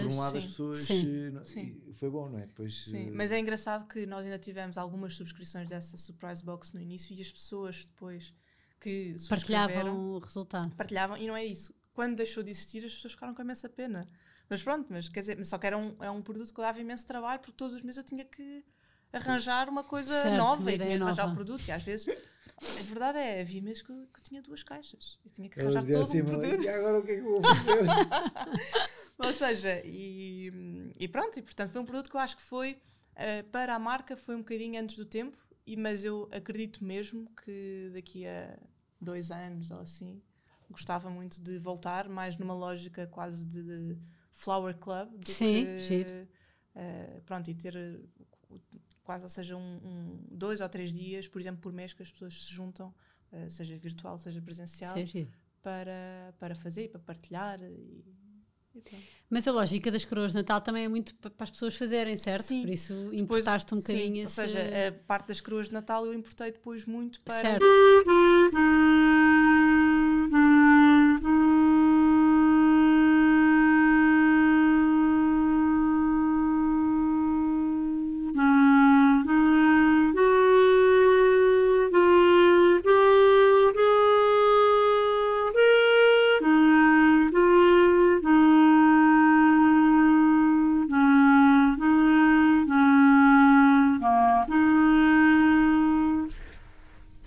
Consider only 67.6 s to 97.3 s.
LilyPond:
\new Staff \with { instrumentName = "clarinet" } { \time 4/4 \tempo 4 = 67 g'8 f'8 dis'2 d'4 | dis'1~ | dis'1 | cis'4 dis'4 fis'2 |
f'4 g'4 gis'2 | ais'4 dis'4 f'4 dis'4~ | dis'2 cis'4 dis'4 | cis'4. ais8 dis'2 | }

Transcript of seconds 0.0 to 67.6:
Por um lado, as Sim. pessoas. Sim. eh, não- Sim. Foi bom, não é? Depois, Sim, eh, mas é engraçado que nós ainda tivemos algumas subscrições dessa Surprise Box no início e as pessoas depois que Partilhavam o resultado. partilhavam e não é isso. Quando deixou de existir, as pessoas ficaram com imensa pena. Mas pronto, mas quer dizer, só que era um, é um produto que dava imenso trabalho porque todos os meses eu tinha que arranjar uma coisa Certo, nova uma e tinha que arranjar o produto. E às vezes, a verdade é, havia meses que eu, que eu tinha duas caixas e tinha que arranjar todo assim, um "Mas produto. e agora o que é que eu vou fazer? Ou seja, e, e pronto, e portanto foi um produto que eu acho que foi eh, para a marca foi um bocadinho antes do tempo, e, mas eu acredito mesmo que daqui a dois anos ou assim gostava muito de voltar, mais numa lógica quase de, de flower club do Sim, que giro. eh, pronto, e ter eh, quase, ou seja, um, um- dois ou três dias, por exemplo, por mês que as pessoas se juntam, eh, seja virtual, seja presencial, giro. para, para fazer, para partilhar e, E. Mas a lógica das coroas de Natal também é muito pa- para as pessoas fazerem, certo? Sim. Por isso Depois- importaste um sim, bocadinho Ou esse... seja, a parte das coroas de Natal eu importei depois muito para Certo.